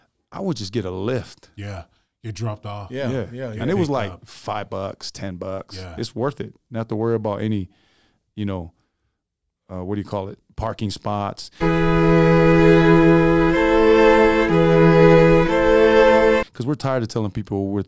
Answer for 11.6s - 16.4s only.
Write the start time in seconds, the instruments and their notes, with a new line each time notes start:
11.60 cello E3, viola E4, violin G#4 B4
13.51 cello A3, violin A4 C5
14.49 cello E3, violin G#4 B4
15.47 cello A3, violin A4 C5